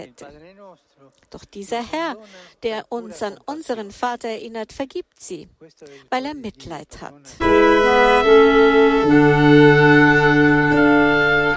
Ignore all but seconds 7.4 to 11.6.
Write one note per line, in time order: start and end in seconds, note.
7.40 8.23 G#3
7.40 7.81 E4
7.40 8.23 B4
7.40 9.05 E5
7.83 8.24 B3
8.23 9.02 A3
8.23 9.06 C#4
8.23 11.56 A4
9.02 10.69 D3
9.02 11.56 D4
9.09 10.75 F#5
10.71 11.54 D4
10.71 11.56 F5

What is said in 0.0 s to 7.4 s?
hätte. Doch dieser Herr, der uns an unseren Vater erinnert, vergibt sie, weil er Mitleid hat.